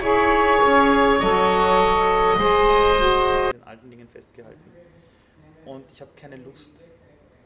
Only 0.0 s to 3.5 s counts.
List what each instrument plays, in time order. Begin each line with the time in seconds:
0.00 double bass E4, saxophone G#4, oboe C#5
0.62 double bass C#4
1.19 double bass F#3, saxophone A4, oboe D#5
2.37 double bass G#3, saxophone G#4, oboe C5
2.97 saxophone F#4